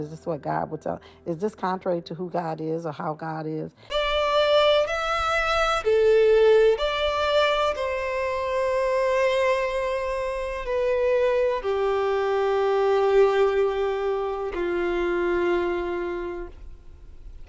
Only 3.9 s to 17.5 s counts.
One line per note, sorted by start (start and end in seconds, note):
3.90 4.86 D5
4.86 5.83 E5
5.84 6.77 A4
6.77 7.74 D5
7.75 10.65 C5
10.65 11.62 B4
11.62 14.52 G4
14.54 16.47 F4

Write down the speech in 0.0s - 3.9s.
Is this what God would tell? Is this contrary to who God is or how God is?